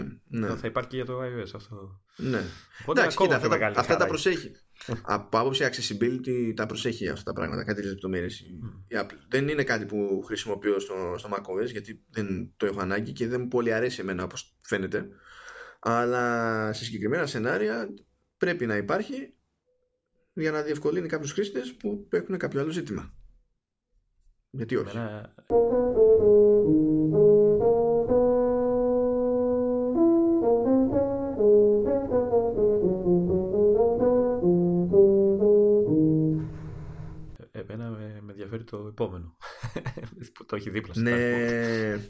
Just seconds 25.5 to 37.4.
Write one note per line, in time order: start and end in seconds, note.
25.50 25.70 A#3
25.70 25.93 B3
25.94 26.18 A3
26.19 26.64 G#3
26.64 27.11 D#3
27.12 27.59 G#3
27.60 28.07 A#3
28.08 29.95 B3
29.95 30.42 E4
30.42 30.64 A#3
30.64 30.88 C4
30.91 31.37 C#4
31.37 31.84 G#3
31.85 32.08 C#4
32.11 32.30 B3
32.30 32.54 A#3
32.56 32.79 G#3
32.82 33.04 F#3
33.04 33.27 F3
33.28 33.52 F#3
33.52 33.74 G#3
33.74 33.98 A#3
33.99 34.41 B3
34.41 34.89 F3
34.91 35.38 G3
35.38 35.86 G#3
35.87 36.34 D#3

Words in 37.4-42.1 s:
εμένα με, με ενδιαφέρει το επόμενο. που το έχει δίπλα Ναι.